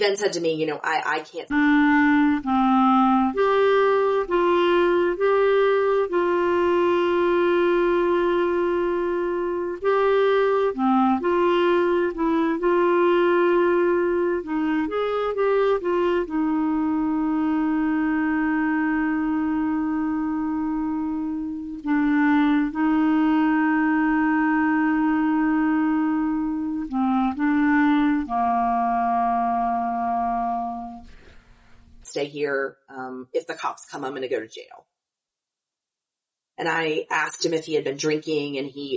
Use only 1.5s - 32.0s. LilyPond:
\new Staff \with { instrumentName = "clarinet" } { \time 4/4 \tempo 4 = 65 d'4 c'4 g'4 f'4 | g'4 f'2.~ | f'4 g'4 c'8 f'4 e'8 | f'2 dis'8 gis'8 g'8 f'8 |
dis'1~ | dis'2 d'4 dis'4~ | dis'2.~ dis'8 c'8 | d'4 ais2. | }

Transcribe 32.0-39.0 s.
stay here. Um, if the cops come, I'm going to go to jail. And I asked him if he had been drinking and he